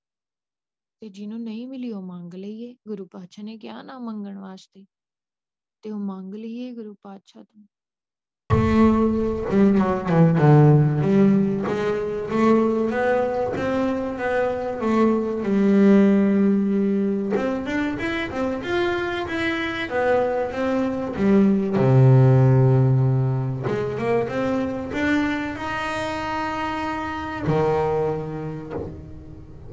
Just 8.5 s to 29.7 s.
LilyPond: \new Staff \with { instrumentName = "double bass" } { \time 4/4 \tempo 4 = 95 a4. g8 fis8 e8 d4 | g4 gis4 a4 b4 | c'4 b4 a4 g4~ | g2 c'8 d'8 e'8 c'8 |
f'4 e'4 b4 c'4 | g4 c2. | gis8 ais8 c'4 d'4 dis'4~ | dis'2 dis2 | }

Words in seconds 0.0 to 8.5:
ਤੇ ਜਿਹਨੂੰ ਨਹੀਂ ਮਿਲੀ ਉਹ ਮੰਗ ਲਈਏ। ਗੁਰੂ ਪਾਤਸ਼ਾਹ ਨੇ ਕਿਹਾ, ਨਾ ਮੰਗਣ ਵਾਸਤੇ। ਤੇ ਉਹ ਮੰਗ ਲਈਏ ਗੁਰੂ ਪਾਤਸ਼ਾਹ ਤੋਂ।